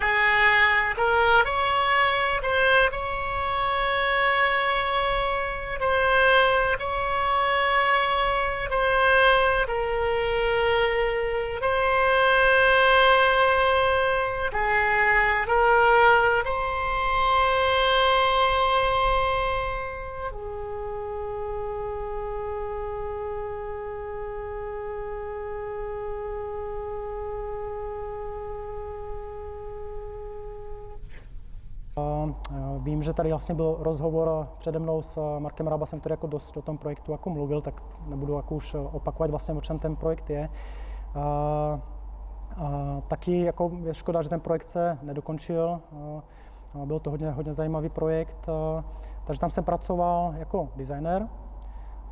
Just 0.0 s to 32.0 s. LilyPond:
\new Staff \with { instrumentName = "oboe" } { \time 4/4 \tempo 4 = 62 gis'4 ais'8 cis''4 c''8 cis''4~ | cis''2 c''4 cis''4~ | cis''4 c''4 ais'2 | c''2. gis'4 |
ais'4 c''2.~ | c''4 gis'2.~ | gis'1~ | gis'1 | }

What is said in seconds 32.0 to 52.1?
Vím, že tady vlastně byl rozhovor přede mnou s Markem Rabasem, který jako dost o tom projektu jako mluvil, tak nebudu jako už opakovat vlastně, o čem ten projekt je. Taky jako je škoda, že ten projekt se nedokončil. Byl to hodně, hodně zajímavý projekt, takže tam jsem pracoval jako designer.